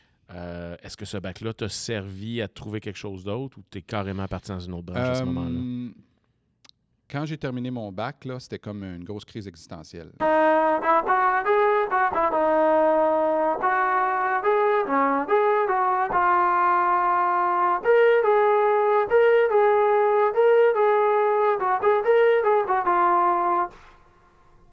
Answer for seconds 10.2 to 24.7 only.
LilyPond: \new Staff \with { instrumentName = "trombone" } { \time 4/4 \tempo 4 = 142 dis'4. e'8 fis'4 gis'4 | fis'8 e'8 dis'2. | fis'2 gis'4 cis'4 | gis'4 fis'4 f'2~ |
f'2 ais'4 gis'4~ | gis'4 ais'4 gis'2 | ais'4 gis'2 fis'8 gis'8 | ais'4 gis'8 fis'8 f'2 | }